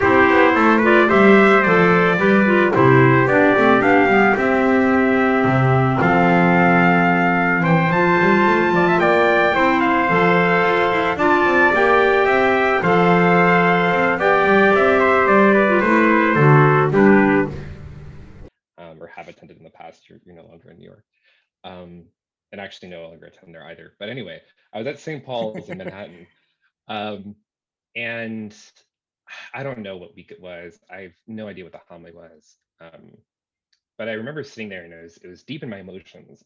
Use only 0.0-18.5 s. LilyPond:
<<
  \new Staff \with { instrumentName = "trumpet" } { \time 4/4 \tempo 4 = 110 c''4. d''8 e''4 d''4~ | d''4 c''4 d''4 f''4 | e''2. f''4~ | f''2 g''8 a''4.~ |
a''8 g''4. f''2~ | f''8 a''4 g''2 f''8~ | f''2 g''4 e''4 | d''4 c''2 b'4 | }
  \new Staff \with { instrumentName = "trumpet" } { \time 4/4 g'4 a'8 b'8 c''2 | b'4 g'2.~ | g'2. a'4~ | a'2 c''2 |
d''16 e''16 d''4 c''2~ c''8~ | c''8 d''2 e''4 c''8~ | c''2 d''4. c''8~ | c''8 b'4. a'4 g'4 | }
  \new Staff \with { instrumentName = "clarinet" } { \time 4/4 e'4. f'8 g'4 a'4 | g'8 f'8 e'4 d'8 c'8 d'8 b8 | c'1~ | c'2~ c'8 f'4.~ |
f'4. e'4 a'4.~ | a'8 f'4 g'2 a'8~ | a'2 g'2~ | g'8. f'16 e'4 fis'4 d'4 | }
  \new Staff \with { instrumentName = "double bass" } { \time 4/4 c'8 b8 a4 g4 f4 | g4 c4 b8 a8 b8 g8 | c'2 c4 f4~ | f2 e8 f8 g8 a8 |
f8 ais4 c'4 f4 f'8 | e'8 d'8 c'8 ais4 c'4 f8~ | f4. c'8 b8 g8 c'4 | g4 a4 d4 g4 | }
>>